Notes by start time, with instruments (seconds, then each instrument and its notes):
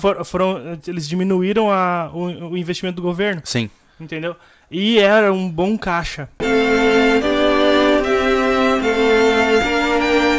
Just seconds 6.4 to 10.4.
6.40 cello A3, viola C4, violin A4 F5
7.21 cello B3, viola D4, violin G4 D5
7.99 cello C4, viola C4, violin E5
8.81 cello A3, violin A4 F5
9.62 cello A#3, viola D4, violin A#4
10.00 violin G5